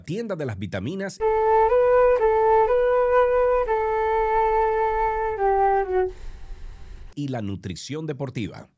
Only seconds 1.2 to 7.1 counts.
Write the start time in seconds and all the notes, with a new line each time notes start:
1.20 A4
1.69 B4
2.19 A4
2.67 B4
3.66 A4
5.37 G4
5.83 F#4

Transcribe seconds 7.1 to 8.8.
y la nutrición deportiva.